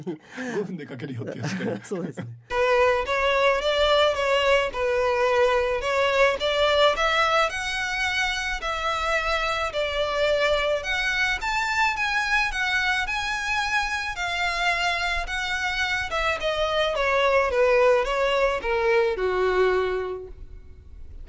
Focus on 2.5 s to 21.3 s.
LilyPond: \new Staff \with { instrumentName = "violin" } { \time 4/4 \tempo 4 = 108 b'4 cis''4 d''4 cis''4 | b'2 cis''4 d''4 | e''4 fis''2 e''4~ | e''4 d''2 fis''4 |
a''4 gis''4 fis''4 gis''4~ | gis''4 f''2 fis''4~ | fis''8 e''8 dis''4 cis''4 b'4 | cis''4 ais'4 fis'2 | }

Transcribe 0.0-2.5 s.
5分で書けるよってやつかそうですね。